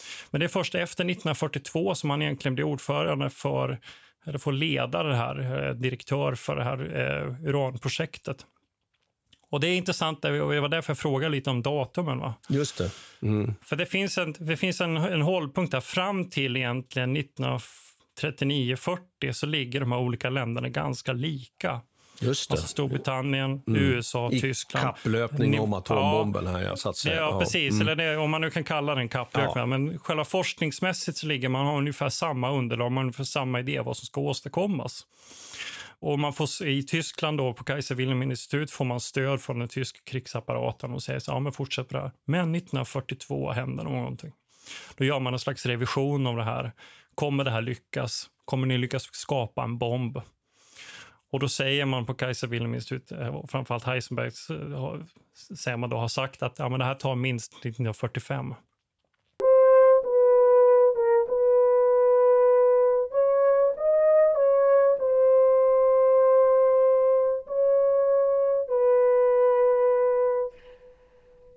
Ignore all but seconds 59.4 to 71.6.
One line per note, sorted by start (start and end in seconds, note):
59.40 60.02 C5
60.03 60.95 B4
60.95 61.26 A#4
61.28 63.11 B4
63.11 63.73 C#5
63.77 64.35 D#5
64.35 64.96 C#5
64.99 67.46 C5
67.46 68.68 C#5
68.68 70.53 B4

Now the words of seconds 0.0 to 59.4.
Men det är först efter 1942 som han egentligen blir ordförande för eller få leda det här, eh, direktör för det här eh, uranprojektet. Och det är intressant, det var därför jag frågade lite om datumen. Va? Just det. Mm. För det finns, en, det finns en, en hållpunkt där fram till egentligen 1939-40 så ligger de här olika länderna ganska lika. Just det. Alltså Storbritannien, mm. USA, I Tyskland. kapplöpning om atombomben här, ja, så att säga. Ja, precis. Mm. Eller det, om man nu kan kalla den kapplöpning. Ja. Men själva forskningsmässigt så ligger man har ungefär samma underlag, man har ungefär samma idé vad som ska åstadkommas. Och man får, I Tyskland då, på Kaiser Wilhelm institut får man stöd från den tyska krigsapparaten och säger så ja men fortsätt på det här. Men 1942 händer någonting. Då gör man en slags revision av det här. Kommer det här lyckas? Kommer ni lyckas skapa en bomb? Och då säger man på Kaiser Wilhelm institut, eh, framförallt Heisenberg, säger man då har sagt att ja, men det här tar minst 1945.